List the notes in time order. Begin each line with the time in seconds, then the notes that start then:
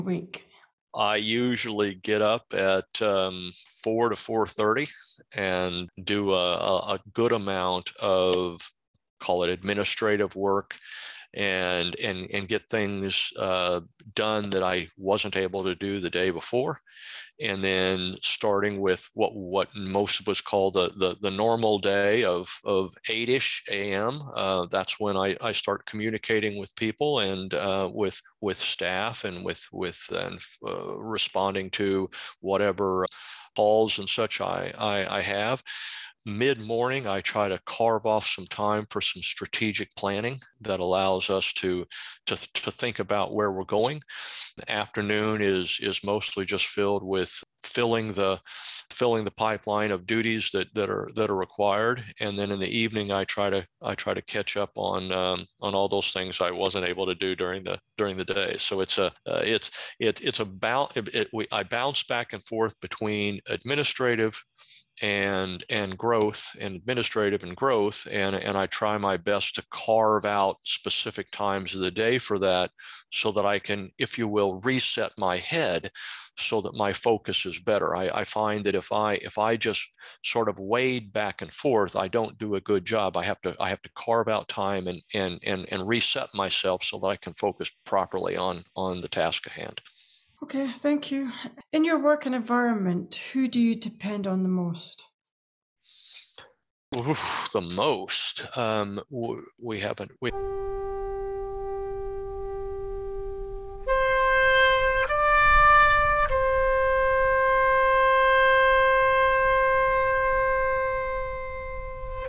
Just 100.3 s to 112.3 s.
100.30 G4
103.87 C5
105.08 D5
106.29 C5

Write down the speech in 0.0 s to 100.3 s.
week? I usually get up at um, four to four thirty and do a, a good amount of call it administrative work and and and get things uh, done that I wasn't able to do the day before, and then starting with what what most of us call the the, the normal day of of eight ish a.m. Uh, that's when I, I start communicating with people and uh, with with staff and with with and uh, responding to whatever calls and such I, I, I have mid morning, I try to carve off some time for some strategic planning that allows us to, to, to think about where we're going. The afternoon is, is mostly just filled with filling the filling the pipeline of duties that, that are that are required and then in the evening I try to I try to catch up on um, on all those things I wasn't able to do during the during the day so it's a uh, it's it, it's about it, it, we, I bounce back and forth between administrative and and growth and administrative and growth and and I try my best to carve out specific times of the day for that so that I can if you will reset my head so that my focus is better. I, I find that if I if I just sort of wade back and forth I don't do a good job. I have to I have to carve out time and and and, and reset myself so that I can focus properly on on the task at hand Okay, thank you. In your work and environment, who do you depend on the most? Oof, the most. Um, we have a we